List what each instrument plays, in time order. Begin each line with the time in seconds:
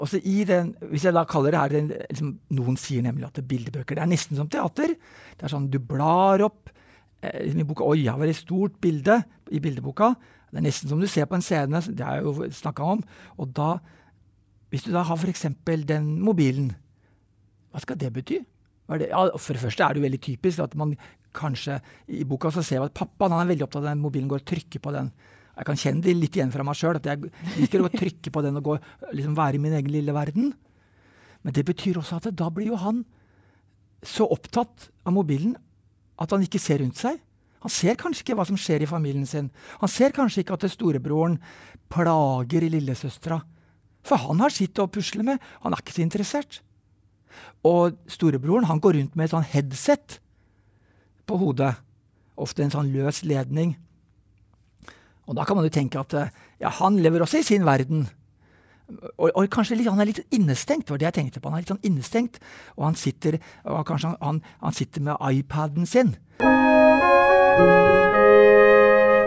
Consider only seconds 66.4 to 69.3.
66.40 tuba C4, trombone D#4, horn D#5, trumpet G#5
66.94 tuba C#4, trombone F4, horn C#5
67.28 trombone F#4
67.56 tuba F3, trombone G#4
67.86 tuba F#3
68.11 tuba G#3, horn C5, trumpet D#5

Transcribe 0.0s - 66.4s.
Også i den, hvis jeg da kaller det her den, liksom, Noen sier nemlig at det er bildebøker. Det er nesten som teater. Det er sånn du blar opp eh, i boka, Oi, her var det et stort bilde i bildeboka. Det er nesten som du ser på en scene. Det jeg jo snakka om. Og da, hvis du da har f.eks. den mobilen, hva skal det bety? Er det? Ja, for det første er det jo veldig typisk at man kanskje I boka så ser vi at pappaen er veldig opptatt av den mobilen går og trykker på den. Jeg kan kjenne det litt igjen fra meg sjøl, at jeg liker å trykke på den og gå, liksom være i min egen lille verden. Men det betyr også at da blir jo han så opptatt av mobilen at han ikke ser rundt seg. Han ser kanskje ikke hva som skjer i familien sin. Han ser kanskje ikke at storebroren plager lillesøstera. For han har sitt å pusle med. Han er ikke så interessert. Og storebroren han går rundt med et sånn headset på hodet. Ofte en sånn løs ledning. Og da kan man jo tenke at eh, ja, han lever også i sin verden. Og, og kanskje litt, han er litt innestengt, var det jeg tenkte på. Han er litt sånn innestengt, og han sitter, og kanskje han, han, sitter med iPaden sin.